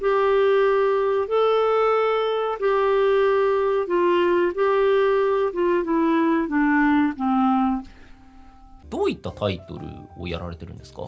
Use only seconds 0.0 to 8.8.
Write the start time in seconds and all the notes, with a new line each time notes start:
0.00 G4
1.27 A4
2.59 G4
3.87 F4
4.54 G4
5.53 F4
5.83 E4
6.47 D4
7.16 C4